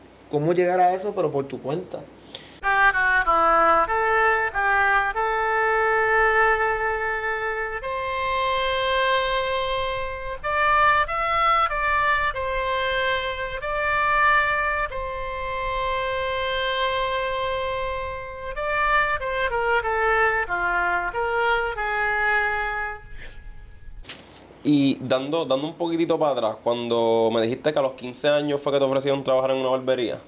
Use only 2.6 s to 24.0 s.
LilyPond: \new Staff \with { instrumentName = "oboe" } { \time 4/4 \tempo 4 = 94 g'8 fis'8 e'4 a'4 g'4 | a'1~ | a'16 c''2.~ c''8.~ | c''16 d''4 e''4 d''4 c''8.~ |
c''4~ c''16 d''2 c''8.~ | c''1~ | c''4 d''4 c''8 ais'8 a'4 | f'4 ais'4 gis'2 | }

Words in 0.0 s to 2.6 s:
cómo llegar a eso, pero por tu cuenta.